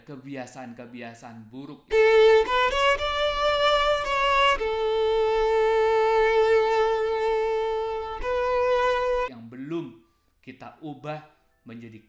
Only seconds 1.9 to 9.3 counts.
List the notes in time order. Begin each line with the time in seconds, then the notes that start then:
1.91 A4
2.46 B4
2.71 C#5
2.98 D5
4.04 C#5
4.58 A4
8.22 B4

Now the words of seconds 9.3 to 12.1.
yang belum kita ubah menjadi